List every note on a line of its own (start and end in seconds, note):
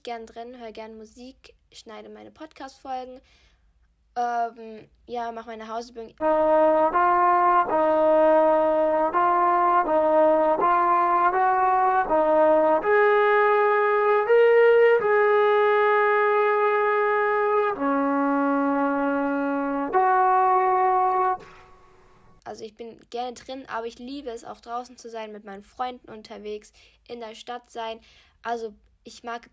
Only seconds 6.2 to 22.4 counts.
6.20 6.93 D#4
6.93 7.66 F4
7.70 9.12 D#4
9.12 9.85 F4
9.85 10.58 D#4
10.60 11.32 F4
11.32 12.05 F#4
12.08 12.82 D#4
12.82 14.26 G#4
14.26 14.99 A#4
15.00 17.74 G#4
17.75 19.93 C#4
19.93 21.39 F#4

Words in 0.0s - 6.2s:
gern drin, höre gern Musik, schneide meine Podcast-Folgen. Ähm, ja, mache meine Hausübungen.